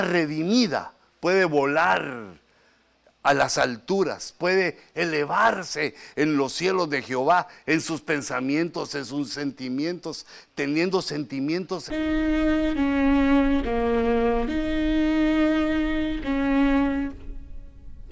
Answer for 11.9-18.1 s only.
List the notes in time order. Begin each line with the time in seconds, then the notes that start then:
11.90 D#4
12.75 C#4
13.64 A#3
14.47 D#4
16.23 C#4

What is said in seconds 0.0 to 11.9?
redimida puede volar a las alturas, puede elevarse en los cielos de Jehová, en sus pensamientos, en sus sentimientos, teniendo sentimientos